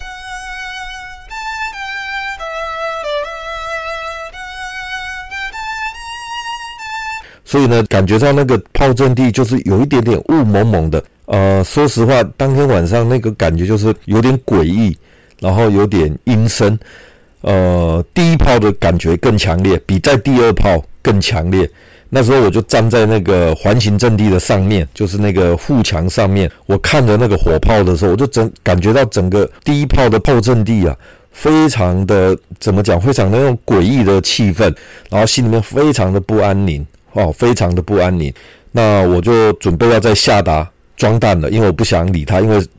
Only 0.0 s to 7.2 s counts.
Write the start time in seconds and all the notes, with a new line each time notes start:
0.00 F#5
1.29 A5
1.73 G5
2.39 E5
3.03 D5
3.24 E5
4.33 F#5
5.30 G5
5.52 A5
5.94 A#5
6.78 A5